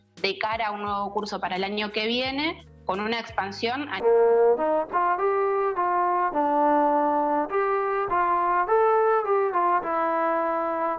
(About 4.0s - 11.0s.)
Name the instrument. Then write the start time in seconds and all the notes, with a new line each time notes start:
trombone
4.00 A#3
4.57 D#4
4.92 F4
5.18 G4
5.76 F4
6.32 D4
7.50 G4
8.09 F4
8.67 A4
9.25 G4
9.53 F4
9.83 E4